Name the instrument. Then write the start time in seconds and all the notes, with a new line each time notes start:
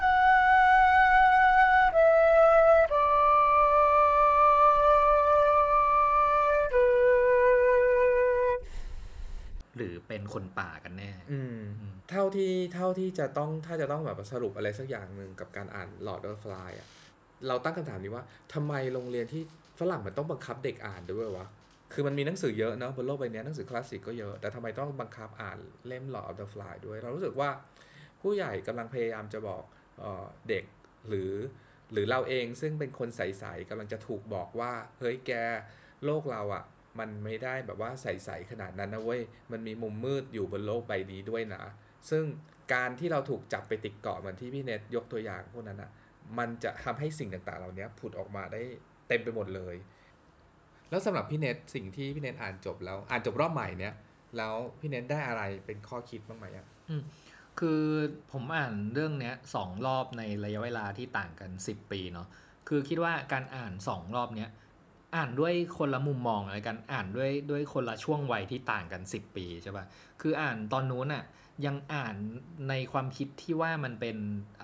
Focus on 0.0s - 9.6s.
flute
0.00 F#5
1.92 E5
2.89 D5
6.71 B4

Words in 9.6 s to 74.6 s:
หรือเป็นคนป่ากันแน่อืมอืม เท่าที่เท่าที่จะต้องถ้าจะต้องแบบสรุปอะไรสักอย่างหนึ่งกับการอ่าน Lord of the Fly อะ เราตั้งคำถามนี้ว่าทำไมโรงเรียนที่ฝรั่งมันต้องบังคับเด็กอ่านด้วยวะ คือมันมีหนังสือเยอะเนาะบนโลกใบนี้หนังสือคลาสสิกก็เยอะ แต่ทำไมต้องบังคับอ่านเล่ม Lord of the Fly ด้วย เรารู้สึกว่า ผู้ใหญ่กำลังพยายามจะบอกเออเด็กหรือหรือเราเองซึ่งเป็นคนใสๆกำลังจะถูกบอกว่า เฮ้ยแกโลกเราอะ่ะมันไม่ได้แบบว่าใสๆขนาดนั้นนะเว้ยมันมีมุมมืดอยู่บนโลกใบนี้ด้วยนะซึ่งการที่เราถูกจับไปติดเกาะเหมือนที่พี่เน็ตยกตัวอย่างพวกนั้นอะมันจะทำให้สิ่งต่างๆ เหล่านี้ผุดออกมาได้เต็มไปหมดเลยแล้วสำหรับพี่เน็ตสิ่งที่พี่เน็ตอ่านจบแล้ว อ่านจบรอบใหม่เนี้ยแล้วพี่เน็ตได้อะไรเป็นข้อคิดบ้างไหมอะคือ ผมอ่านเรื่องเนี้ยสองรอบในระยะเวลาที่ต่างกัน 10 ปีเนาะ คือคิดว่าการอ่านสองรอบเนี้ย อ่านด้วยคนละมุมมองอะไรกันอ่านด้วยด้วยคนละช่วงวัยที่ต่างกัน 10 ปีใช่ปะ่ะ คืออ่านตอนนู้นอะยังอ่านในความคิดที่ว่ามันเป็น